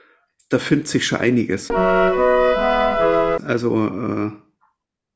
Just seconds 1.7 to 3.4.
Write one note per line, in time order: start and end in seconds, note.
1.70 2.14 F#3
1.70 2.54 F#4
1.70 2.11 A#4
1.70 2.15 E5
2.11 2.55 B3
2.11 3.37 B4
2.11 2.55 D#5
2.55 2.97 G#3
2.55 2.97 B3
2.55 3.38 E5
2.97 3.38 E3
2.97 3.38 G#4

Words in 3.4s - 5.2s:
Also äh,